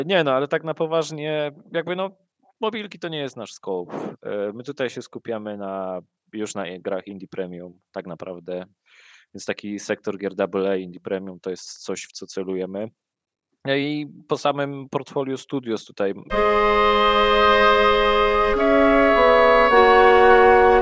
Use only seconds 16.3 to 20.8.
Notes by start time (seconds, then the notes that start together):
16.30 G#3 G#4 C5 D#5
18.55 C#4 C#5 E5
19.15 B3
19.69 A#3 F#4 F#5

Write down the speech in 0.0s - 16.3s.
nie no, ale tak na poważnie, jakby no, mobilki to nie jest nasz scope. E, my tutaj się skupiamy na już na grach Indie Premium, tak naprawdę. Więc taki sektor gier AA Indie Premium to jest coś, w co celujemy. No I po samym portfolio studios tutaj,